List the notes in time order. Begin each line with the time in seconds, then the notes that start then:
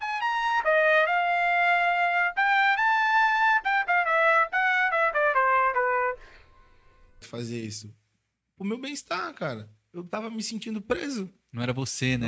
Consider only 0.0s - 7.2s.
0.00 G#5
0.21 A#5
0.64 D#5
1.06 F5
2.36 G5
2.76 A5
3.63 G5
3.87 F5
4.05 E5
4.51 F#5
4.91 E5
5.13 D5
5.34 C5
5.74 B4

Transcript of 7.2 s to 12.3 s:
Fazer isso. O meu bem-estar, cara. Eu tava me sentindo preso. Não era você, né?